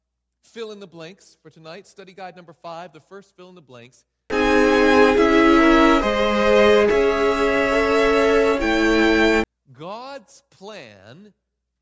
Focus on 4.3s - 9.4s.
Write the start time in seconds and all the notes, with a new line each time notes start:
4.30 C4 D#4 G#4 G#5
5.16 C#4 E4 E5
5.57 A#4
6.00 G#3 G#4 C5 D#5
6.88 C#4 C#5 E5
7.71 A4
8.59 A3 E4 G5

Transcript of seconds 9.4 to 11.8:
God's plan